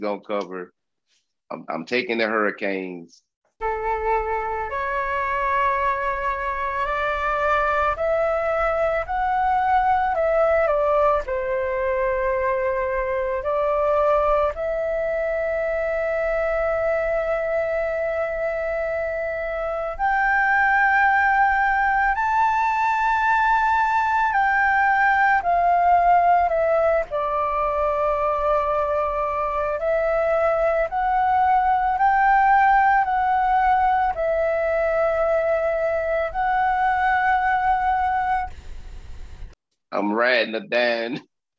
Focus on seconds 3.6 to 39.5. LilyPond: \new Staff \with { instrumentName = "flute" } { \time 4/4 \tempo 4 = 55 a'4 cis''2 d''4 | e''4 fis''4 e''8 d''8 c''4~ | c''4 d''4 e''2~ | e''2. g''4~ |
g''4 a''2 g''4 | f''4 e''8 d''2~ d''8 | e''4 fis''4 g''4 fis''4 | e''2 fis''2 | }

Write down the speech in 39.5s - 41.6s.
I'm riding the Dan.